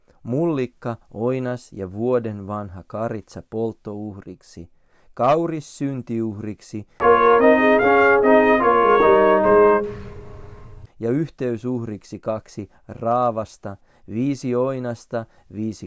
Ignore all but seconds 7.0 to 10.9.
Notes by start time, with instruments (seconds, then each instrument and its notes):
7.00 tuba A#3, trombone F4, horn A#4, trumpet C#5
7.39 tuba C4, trombone D#4, trumpet D#5
7.58 horn G#4
7.78 tuba C#4, trombone C#4, trumpet F5
8.22 tuba C4, trombone D#4, trumpet D#5
8.59 tuba A#3, trombone F4, horn A#4, trumpet C#5
8.83 tuba G#3
9.02 tuba G3, trombone D#4
9.42 tuba G#3, horn G#4, trumpet C5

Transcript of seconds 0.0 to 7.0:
mullikka, oinas ja vuoden vanha karitsa polttouhriksi, kauris syntiuhriksi